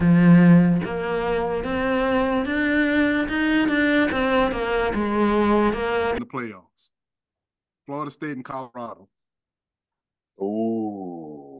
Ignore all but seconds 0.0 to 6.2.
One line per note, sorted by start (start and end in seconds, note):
0.00 0.81 F3
0.84 1.64 A#3
1.64 2.45 C4
2.45 3.27 D4
3.28 3.68 D#4
3.68 4.09 D4
4.11 4.51 C4
4.51 4.92 A#3
4.94 5.73 G#3
5.73 6.14 A#3